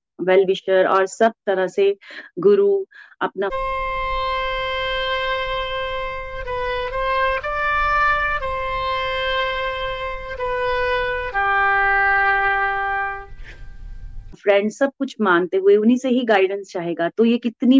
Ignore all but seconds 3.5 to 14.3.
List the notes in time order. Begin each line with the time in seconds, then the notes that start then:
3.50 C5
6.45 B4
6.91 C5
7.42 D5
8.40 C5
10.38 B4
11.32 G4